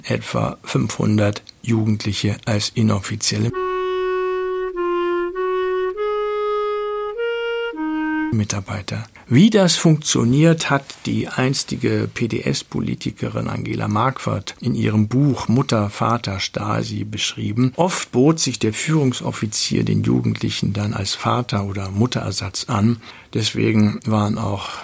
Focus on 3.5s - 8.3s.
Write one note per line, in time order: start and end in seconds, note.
3.50 4.71 F#4
4.73 5.32 F4
5.32 5.92 F#4
5.94 7.14 G#4
7.14 7.73 A#4
7.73 8.32 D#4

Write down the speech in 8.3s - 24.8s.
Mitarbeiter. Wie das funktioniert, hat die einstige PDS-Politikerin Angela Marquardt in ihrem Buch Mutter, Vater, Stasi beschrieben. Oft bot sich der Führungsoffizier den Jugendlichen dann als Vater- oder Mutterersatz an. Deswegen waren auch